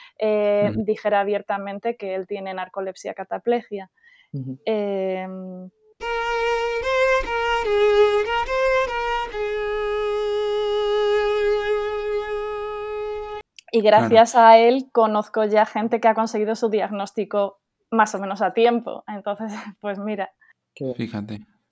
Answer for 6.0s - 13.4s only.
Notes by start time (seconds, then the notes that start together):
6.00 A#4
6.82 C5
7.25 A#4
7.64 G#4
8.25 A#4
8.46 C5
8.87 A#4
9.31 G#4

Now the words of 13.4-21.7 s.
y gracias a él conozco ya gente que ha conseguido su diagnóstico más o menos a tiempo. Entonces, pues mira, Fíjate.